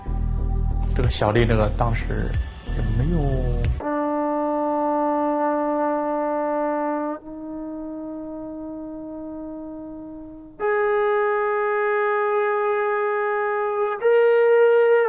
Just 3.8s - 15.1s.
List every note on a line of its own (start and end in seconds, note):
3.80 7.20 D4
7.20 10.59 D#4
10.59 13.99 G#4
14.01 15.09 A#4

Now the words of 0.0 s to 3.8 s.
这个小丽这个当时也没有